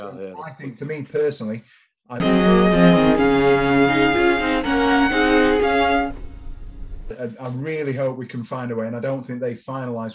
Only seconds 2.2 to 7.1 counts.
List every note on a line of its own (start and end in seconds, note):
2.20 2.71 F#3
2.20 2.45 C4
2.20 4.62 G#4
2.20 3.17 D#5
2.46 2.70 A#3
2.71 2.95 F3
2.71 3.16 C4
2.95 3.18 D#3
3.16 4.15 C#3
3.16 3.88 C#4
3.16 4.63 F5
3.88 4.12 D#4
4.13 4.40 C#4
4.13 4.38 F4
4.39 4.64 C4
4.39 4.63 D#4
4.62 5.10 A#3
4.62 5.10 C#4
4.62 5.10 A#4
4.62 5.61 F#5
5.10 5.59 C4
5.10 5.58 D#4
5.10 6.09 G#4
5.60 6.09 C#4
5.60 6.10 C#4
5.60 6.10 F5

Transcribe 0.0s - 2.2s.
are. Yeah. I think for me personally, I,